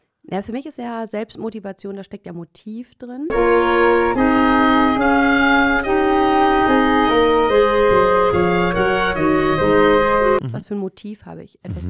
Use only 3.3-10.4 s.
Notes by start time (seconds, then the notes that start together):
3.30 A#3 F4 A#4 C#5
4.14 C4 D#4 G#4 D#5
4.95 C#4 F5
5.83 D#4 G4 D#5
6.67 C4 G#4
7.08 A#3 A#4
7.48 G#3 G#4 C5
7.90 F#3
8.32 F3 C#5 F5
8.72 F#3 A#4 F#5
9.15 D#3 F#4 D#5
9.57 G#3 D#4 C5
9.98 G#4
10.20 F#4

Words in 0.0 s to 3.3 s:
Ja, für mich ist ja Selbstmotivation, da steckt ja Motiv drin.